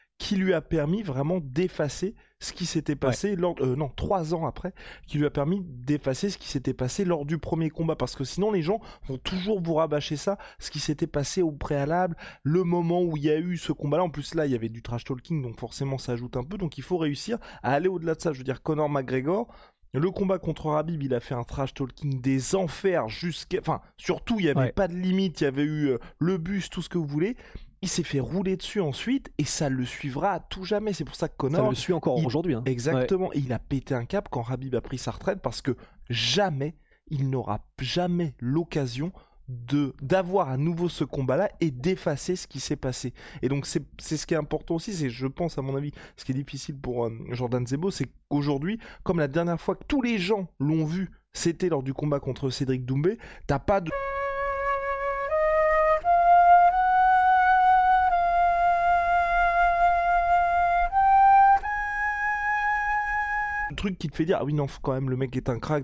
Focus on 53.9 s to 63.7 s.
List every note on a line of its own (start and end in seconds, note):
53.90 55.29 C#5
55.29 55.98 D#5
56.03 56.70 F5
56.70 58.10 F#5
58.10 60.89 F5
60.89 61.59 G5
61.62 63.70 G#5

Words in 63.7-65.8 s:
truc qui te fait dire ah oui non quand même le mec est un crack